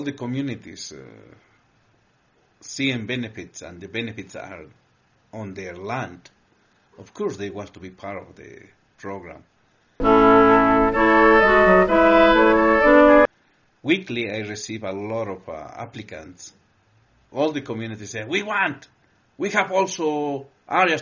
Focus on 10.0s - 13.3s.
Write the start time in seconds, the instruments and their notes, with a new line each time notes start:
10.00 bassoon A2, clarinet C#4, oboe E4, flute A4
10.92 bassoon A3, clarinet E4, oboe A4, flute C#5
11.39 bassoon G#3, clarinet F#4, flute D#5
11.65 bassoon F#3
11.87 bassoon G#3, clarinet E4, oboe B4, flute E5
12.33 bassoon A3, flute C#5
12.55 oboe A4
12.80 bassoon B3, clarinet D4, flute D5
13.07 oboe G#4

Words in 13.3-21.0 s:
Weekly, I receive a lot of uh, applicants. All the communities say, "We want. We have also areas